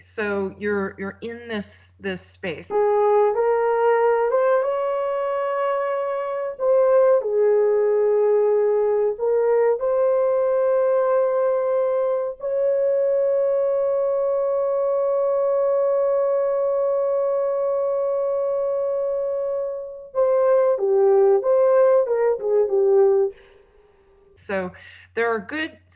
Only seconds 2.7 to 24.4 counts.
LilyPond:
\new Staff \with { instrumentName = "horn" } { \time 4/4 \tempo 4 = 93 gis'4 ais'4. c''8 cis''4~ | cis''2 c''4 gis'4~ | gis'2 ais'4 c''4~ | c''2. cis''4~ |
cis''1~ | cis''1~ | cis''2. c''4 | g'4 c''4 ais'8 gis'8 g'4 | }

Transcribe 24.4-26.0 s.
So there are good